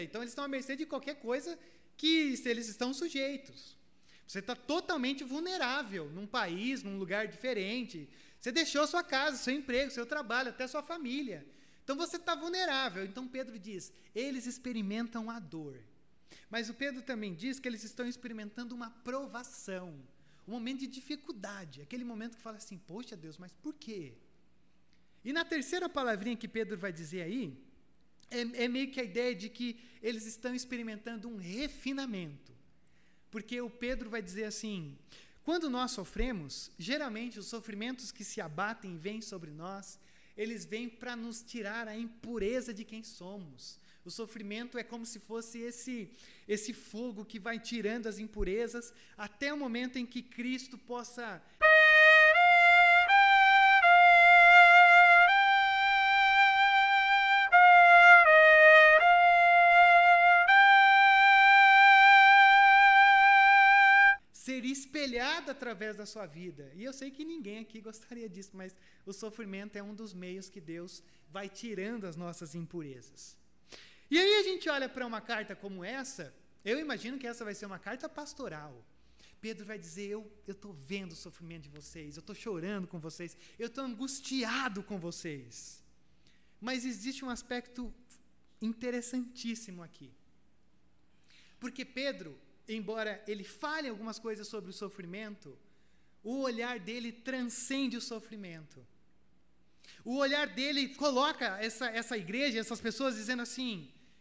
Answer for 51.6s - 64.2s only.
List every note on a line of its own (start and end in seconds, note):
51.61 52.33 D#5
52.33 53.07 F5
53.07 53.82 G5
53.82 55.27 F5
55.27 57.49 G5
57.51 58.25 F5
58.25 58.99 D#5
58.99 60.47 F5
60.47 64.17 G5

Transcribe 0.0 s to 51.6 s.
Então eles estão à mercê de qualquer coisa que eles estão sujeitos. Você está totalmente vulnerável num país, num lugar diferente. Você deixou sua casa, seu emprego, seu trabalho, até sua família. Então você está vulnerável. Então Pedro diz: eles experimentam a dor. Mas o Pedro também diz que eles estão experimentando uma provação um momento de dificuldade, aquele momento que fala assim: Poxa Deus, mas por quê? E na terceira palavrinha que Pedro vai dizer aí, é, é meio que a ideia de que eles estão experimentando um refinamento. Porque o Pedro vai dizer assim: quando nós sofremos, geralmente os sofrimentos que se abatem vêm sobre nós, eles vêm para nos tirar a impureza de quem somos, o sofrimento é como se fosse esse, esse fogo que vai tirando as impurezas até o momento em que Cristo possa